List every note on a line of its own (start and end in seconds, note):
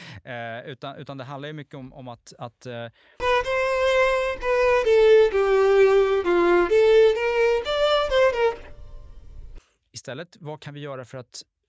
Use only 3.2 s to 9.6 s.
3.20 3.43 B4
3.43 4.36 C5
4.41 4.84 B4
4.84 5.31 A4
5.32 6.24 G4
6.24 6.69 F4
6.69 7.15 A4
7.15 7.61 A#4
7.65 8.09 D5
8.09 8.32 C5
8.32 8.56 A#4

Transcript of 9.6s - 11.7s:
istället, vad kan vi göra för att